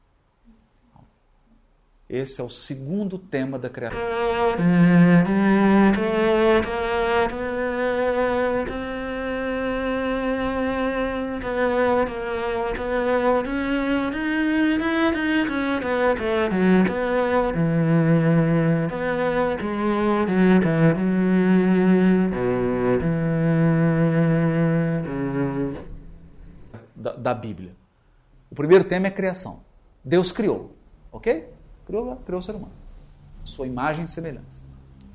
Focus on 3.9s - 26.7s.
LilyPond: \new Staff \with { instrumentName = "cello" } { \time 4/4 \tempo 4 = 88 ais4 f4 g4 a4 | ais4 b2 c'4~ | c'2. b4 | ais4 b4 cis'4 dis'4 |
e'8 dis'8 cis'8 b8 a8 fis8 b4 | e2 b4 gis4 | fis8 e8 fis2 b,4 | e2. cis4 | }